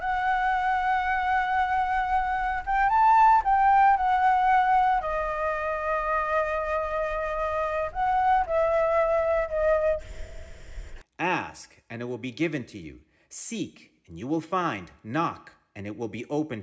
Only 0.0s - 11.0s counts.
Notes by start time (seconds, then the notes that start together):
0.00 F#5
2.66 G5
2.89 A5
3.44 G5
3.96 F#5
5.01 D#5
7.92 F#5
8.46 E5
9.48 D#5